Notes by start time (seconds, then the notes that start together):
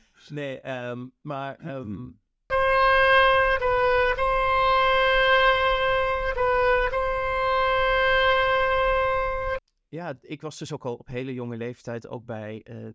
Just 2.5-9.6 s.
2.50 C5
3.60 B4
4.17 C5
6.35 B4
6.91 C5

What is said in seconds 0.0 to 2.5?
Nee, um, maar um,